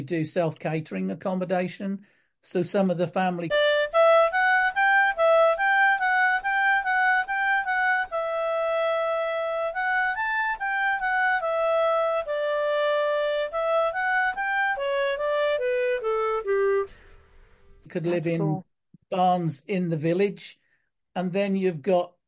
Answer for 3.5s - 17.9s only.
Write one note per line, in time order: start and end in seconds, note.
3.50 3.90 D5
3.92 4.31 E5
4.31 4.73 F#5
4.74 5.16 G5
5.16 5.57 E5
5.57 5.99 G5
5.99 6.41 F#5
6.42 6.83 G5
6.83 7.25 F#5
7.26 7.65 G5
7.65 8.06 F#5
8.10 9.73 E5
9.73 10.15 F#5
10.15 10.57 A5
10.59 11.00 G5
11.00 11.41 F#5
11.41 12.24 E5
12.25 13.50 D5
13.51 13.93 E5
13.93 14.34 F#5
14.34 14.76 G5
14.77 15.17 C#5
15.17 15.58 D5
15.58 16.00 B4
16.01 16.43 A4
16.44 16.86 G4